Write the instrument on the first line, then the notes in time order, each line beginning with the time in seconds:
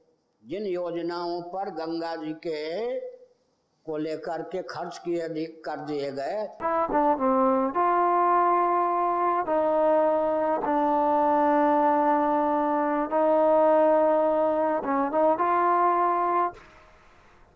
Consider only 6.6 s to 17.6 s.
trombone
6.60 E4
6.91 D4
7.17 C4
7.74 F4
9.45 D#4
10.64 D4
13.10 D#4
14.83 C#4
15.11 D#4
15.38 F4